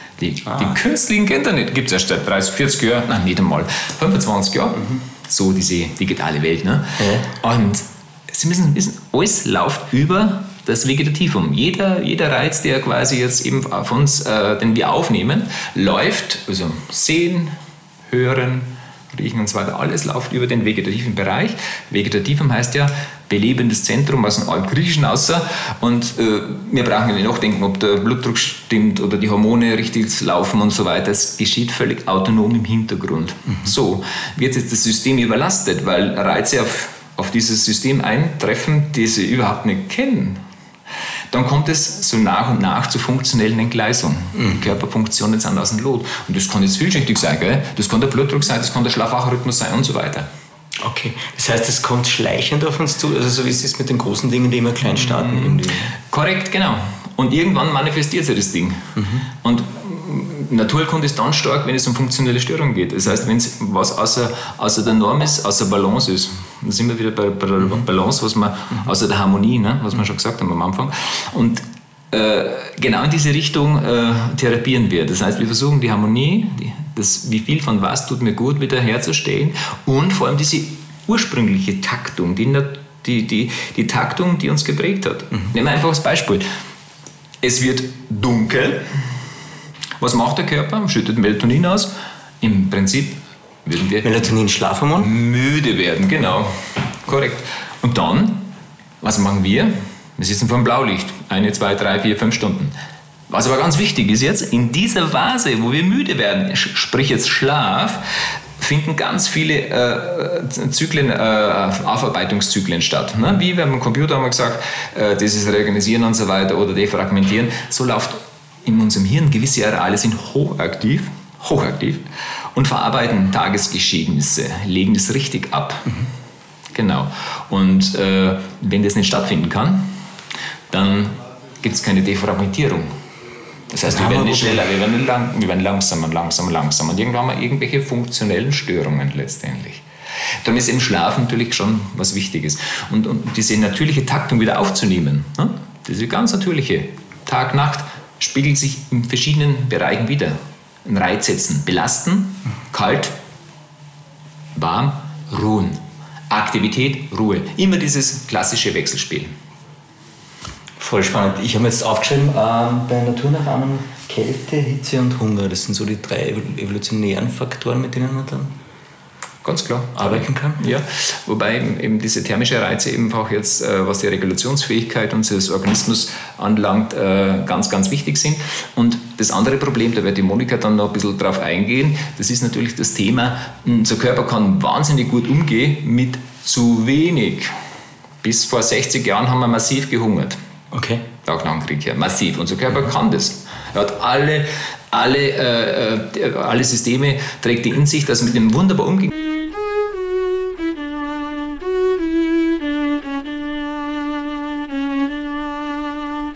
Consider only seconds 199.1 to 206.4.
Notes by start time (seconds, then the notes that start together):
199.10 D#4
199.53 G#4
199.92 F#4
200.58 E4
200.75 D4
201.61 F#4
201.98 E4
202.60 D4
203.03 C#4
203.24 D4
204.68 C#4
205.08 D4